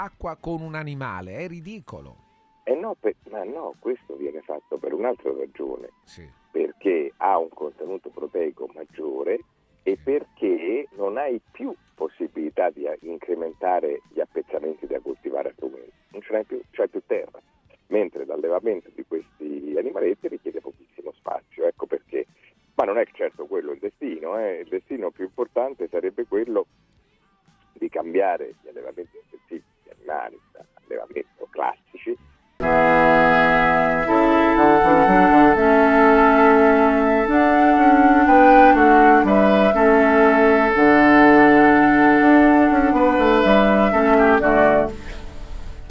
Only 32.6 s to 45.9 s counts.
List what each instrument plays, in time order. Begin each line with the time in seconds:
32.60 bassoon E3, clarinet B3, oboe G#4, flute E5
34.04 bassoon C#3, clarinet E4, oboe A4
34.55 bassoon D3, flute F#5
34.83 bassoon E3, clarinet D4
34.92 clarinet C#4
35.07 bassoon F#3, clarinet D4
35.30 bassoon D3
35.55 bassoon A3, clarinet C#4, flute E5
37.26 clarinet D4, bassoon D4, flute F#5
37.76 bassoon C#4
38.26 bassoon B3, oboe B4, flute G5
38.74 bassoon A3, oboe F#4, flute F#5
39.23 bassoon G3, oboe B4, flute E5
39.72 bassoon A3, clarinet C#4, oboe A4
40.71 bassoon D3, clarinet D4, flute F#5
42.20 bassoon D4
42.70 bassoon C#4
42.92 bassoon B3, oboe B4
43.18 bassoon A3
43.39 bassoon G3, flute E5
43.91 bassoon A3, clarinet C#4, oboe A4
44.18 oboe G4
44.39 bassoon D3, clarinet A3, oboe F#4, flute D5